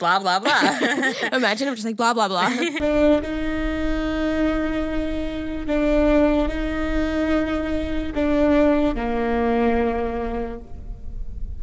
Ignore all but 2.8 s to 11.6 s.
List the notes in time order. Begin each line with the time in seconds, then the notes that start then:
2.80 D4
3.21 D#4
5.66 D4
6.48 D#4
8.14 D4
8.95 A#3